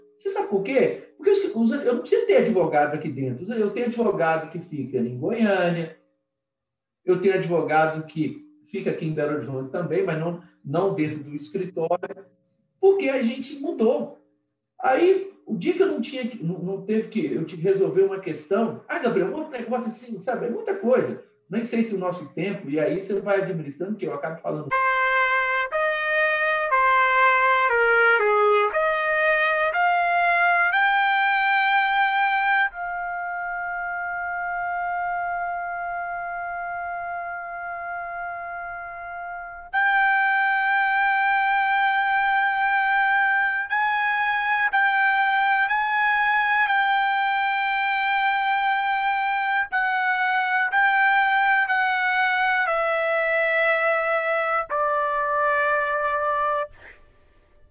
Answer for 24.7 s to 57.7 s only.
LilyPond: \new Staff \with { instrumentName = "trumpet" } { \time 4/4 \tempo 4 = 60 c''4 dis''4 c''4 ais'8 gis'8 | dis''4 f''4 g''2 | f''1~ | f''2. g''4~ |
g''2. gis''4 | g''4 gis''4 g''2~ | g''4 fis''4 g''4 fis''4 | e''2 d''2 | }